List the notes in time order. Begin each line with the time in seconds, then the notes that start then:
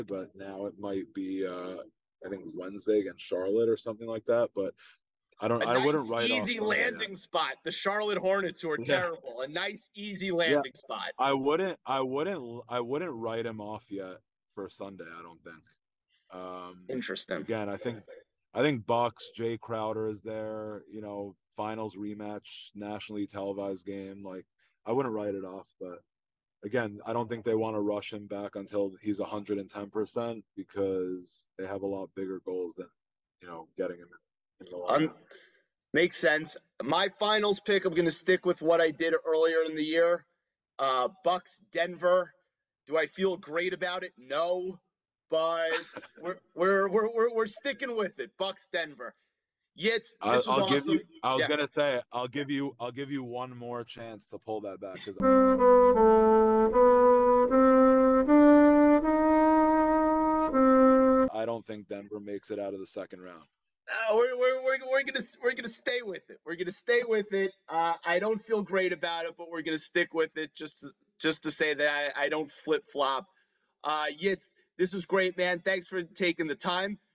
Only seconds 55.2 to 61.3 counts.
55.20 C4
55.57 B3
55.94 A3
56.72 B3
57.49 C4
58.26 D4
59.01 D#4
60.51 C4